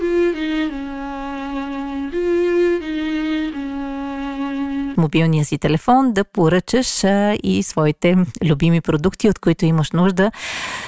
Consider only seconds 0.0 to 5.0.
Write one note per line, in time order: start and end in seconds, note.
0.00 0.34 F4
0.34 0.69 D#4
0.69 2.10 C#4
2.12 2.80 F4
2.80 3.51 D#4
3.53 4.94 C#4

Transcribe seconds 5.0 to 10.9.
мобилния си телефон да поръчаш и своите любими продукти, от които имаш нужда,